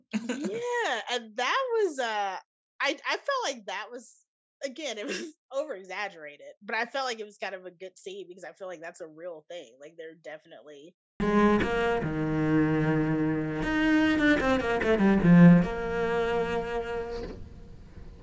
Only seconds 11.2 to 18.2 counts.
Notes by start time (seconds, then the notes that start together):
11.20 G#3
11.62 A#3
12.02 D#3
13.62 D#4
14.18 D4
14.40 C4
14.60 A#3
14.83 A3
14.98 G3
15.23 F3
15.62 A#3